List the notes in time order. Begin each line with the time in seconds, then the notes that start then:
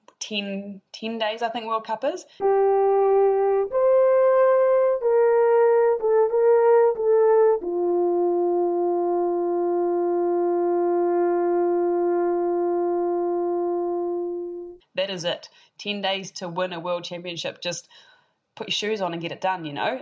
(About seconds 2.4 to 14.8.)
2.40 G4
3.70 C5
5.01 A#4
6.00 A4
6.30 A#4
6.95 A4
7.61 F4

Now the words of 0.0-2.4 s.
10, 10 days, I think World Cup is.